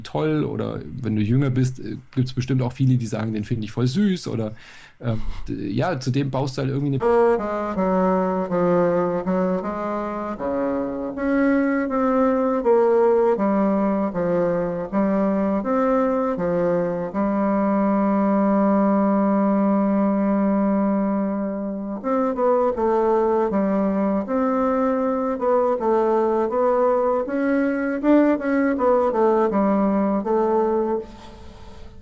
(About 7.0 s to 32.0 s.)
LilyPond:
\new Staff \with { instrumentName = "bassoon" } { \time 4/4 \tempo 4 = 80 ais8 gis8 fis4 f4 fis8 gis8~ | gis8 cis4 cis'4 c'4 ais8~ | ais8 g4 f4 g4 c'8~ | c'8 f4 g2~ g8~ |
g1 | c'8 b8 a4 g4 c'4~ | c'8 b8 a4 b4 cis'4 | d'8 cis'8 b8 a8 g4 a4 | }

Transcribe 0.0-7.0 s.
toll oder wenn du jünger bist, äh, gibt es bestimmt auch viele, die sagen, den finde ich voll süß oder ähm, ja, zu dem baust du halt irgendwie eine